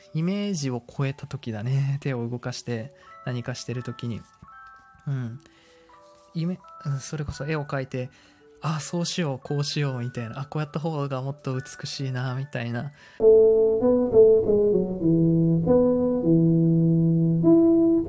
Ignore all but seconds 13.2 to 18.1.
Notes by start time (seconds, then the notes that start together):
13.20 A3
13.80 B3
14.12 A3
14.46 G#3
14.72 F#3
15.00 E3
15.66 B3
16.23 E3
17.43 E4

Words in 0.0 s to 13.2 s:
イメージを超えた時だね。手を動かして何かしてる時に。うん。夢、それこそ絵を描いて、ああ、そうしよう、こうしよう、みたいな。あ、こうやった方がもっと美しいな、みたいな